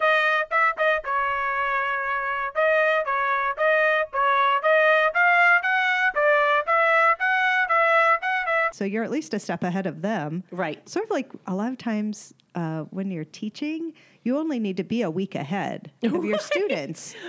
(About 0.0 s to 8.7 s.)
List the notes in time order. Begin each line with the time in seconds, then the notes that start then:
0.00 D#5
0.51 E5
0.77 D#5
1.04 C#5
2.55 D#5
3.05 C#5
3.57 D#5
4.12 C#5
4.62 D#5
5.14 F5
5.62 F#5
6.14 D5
6.66 E5
7.19 F#5
7.68 E5
8.21 F#5
8.46 E5